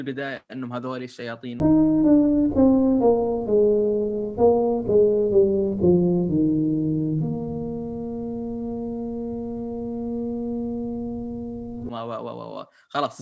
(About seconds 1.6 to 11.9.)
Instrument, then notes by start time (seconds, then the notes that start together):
tuba
1.60 D#4
2.03 D4
2.55 C4
3.00 A#3
3.46 G#3
4.37 A#3
4.87 G#3
5.31 G3
5.81 F3
6.28 D#3
7.20 A#3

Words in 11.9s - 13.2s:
و و و و خلاص